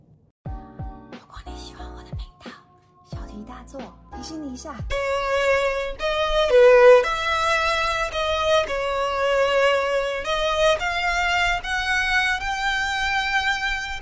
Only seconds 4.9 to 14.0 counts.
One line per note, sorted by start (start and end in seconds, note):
4.90 5.95 C#5
5.99 6.50 D#5
6.50 7.03 B4
7.03 8.10 E5
8.12 8.65 D#5
8.67 10.24 C#5
10.24 10.78 D#5
10.79 11.60 F5
11.63 12.40 F#5
12.40 14.00 G5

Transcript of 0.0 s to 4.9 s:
如果你喜欢我的频道，小题大做提醒你一下。